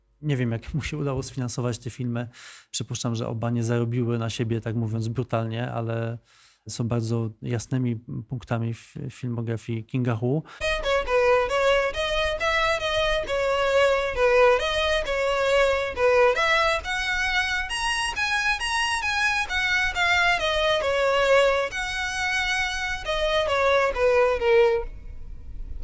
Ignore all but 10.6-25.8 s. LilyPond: \new Staff \with { instrumentName = "violin" } { \time 4/4 \tempo 4 = 135 dis''8 cis''8 b'4 cis''4 dis''4 | e''4 dis''4 cis''2 | b'4 dis''4 cis''2 | b'4 e''4 fis''2 |
ais''4 gis''4 ais''4 gis''4 | fis''4 f''4 dis''4 cis''4~ | cis''4 fis''2. | dis''4 cis''4 b'4 ais'4 | }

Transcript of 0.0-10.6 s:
nie wiem, jak mu się udało sfinansować te filmy. Przypuszczam, że oba nie zarobiły na siebie, tak mówiąc brutalnie, ale są bardzo jasnymi punktami w filmografii Kinga Hu,